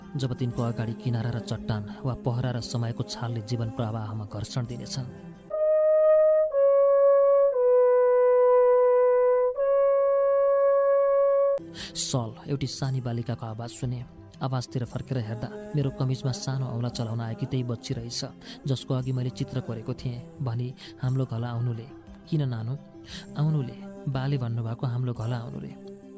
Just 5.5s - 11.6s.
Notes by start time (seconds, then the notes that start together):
5.50 D#5
6.51 C#5
7.52 B4
9.55 C#5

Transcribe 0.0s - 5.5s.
जब तिनको अगाडि किनारा र चट्टान वा पहरा र समयको छालले जीवन प्रवाहमा घर्षण दिनेछन्।